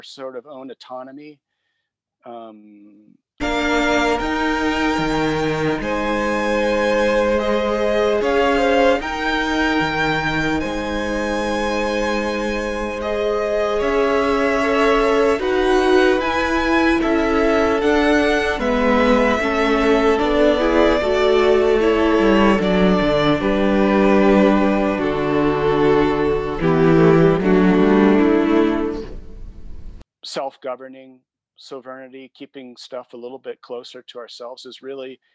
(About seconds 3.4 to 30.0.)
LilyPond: <<
  \new Staff \with { instrumentName = "violin" } { \time 4/4 \tempo 4 = 75 f''4 g''2 gis''4~ | gis''4 dis''4 f''4 g''4~ | g''4 gis''2. | dis''4 e''2 fis''4 |
gis''4 e''4 fis''4 e''4~ | e''4 d''2 cis''4 | d''4 b'2 a'4~ | a'4 g'4 fis'4 e'4 | }
  \new Staff \with { instrumentName = "violin" } { \time 4/4 ais'2. c''4~ | c''2 cis''8 c''8 ais'4~ | ais'4 c''2.~ | c''4 cis''2 b'4~ |
b'4 a'2 b'4 | a'4. gis'8 a'2~ | a'4 g'2 fis'4~ | fis'4 e'4 d'2 | }
  \new Staff \with { instrumentName = "viola" } { \time 4/4 d'4 dis'2.~ | dis'4 gis'2 dis'4~ | dis'1 | gis'2 a'4 fis'4 |
e'2 d'4 b4 | cis'4 d'8 e'8 fis'4 e'4 | d'1~ | d'4 b8 a16 g16 a2 | }
  \new Staff \with { instrumentName = "cello" } { \time 4/4 ais4 dis'4 dis4 gis4~ | gis2 cis'4 dis'4 | dis4 gis2.~ | gis4 cis'2 dis'4 |
e'4 cis'4 d'4 gis4 | a4 b4 a4. g8 | fis8 d8 g2 d4~ | d4 e4 fis8 g8 a4 | }
>>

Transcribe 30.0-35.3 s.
self-governing, sovereignty, keeping stuff a little bit closer to ourselves is really